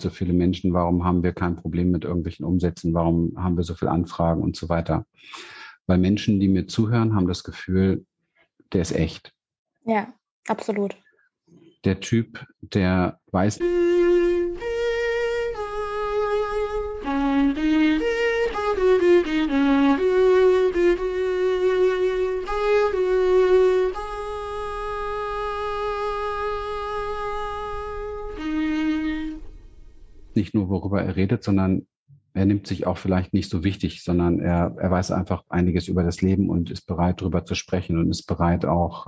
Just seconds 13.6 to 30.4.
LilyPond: \new Staff \with { instrumentName = "viola" } { \time 4/4 \tempo 4 = 122 f'2 ais'2 | gis'2. cis'4 | dis'4 ais'4 gis'8 fis'8 f'8 dis'8 | cis'4 fis'4. f'8 fis'4~ |
fis'2 gis'4 fis'4~ | fis'4 gis'2.~ | gis'1~ | gis'2 dis'2 | }